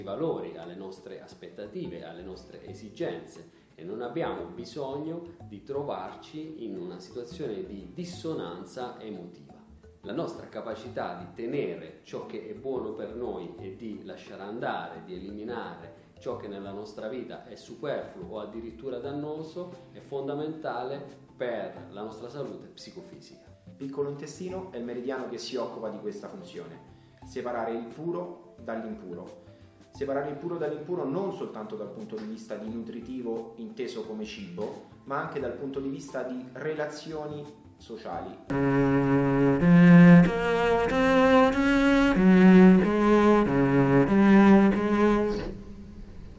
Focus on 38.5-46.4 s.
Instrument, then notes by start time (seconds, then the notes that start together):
cello
38.50 C#3
39.60 F3
40.26 A#3
40.90 C4
41.53 C#4
42.15 F#3
42.83 G#3
43.46 C#3
44.07 G3
44.74 G#3